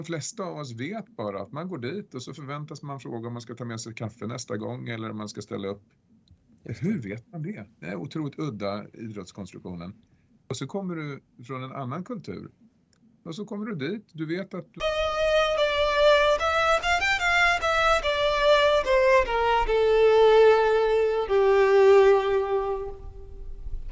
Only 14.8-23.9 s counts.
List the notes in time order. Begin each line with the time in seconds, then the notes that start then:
14.80 D#5
15.57 D5
16.39 E5
16.82 F5
17.00 G5
17.19 F5
17.61 E5
18.02 D5
18.84 C5
19.25 A#4
19.66 A4
21.27 G4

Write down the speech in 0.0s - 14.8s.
flesta av oss vet bara att man går dit och så förväntas man fråga om man ska ta med sig kaffe nästa gång eller om man ska ställa upp. Hur vet man det? Det är otroligt udda idrottskonstruktionen. Och så kommer du från en annan kultur. Och så kommer du dit, du vet att du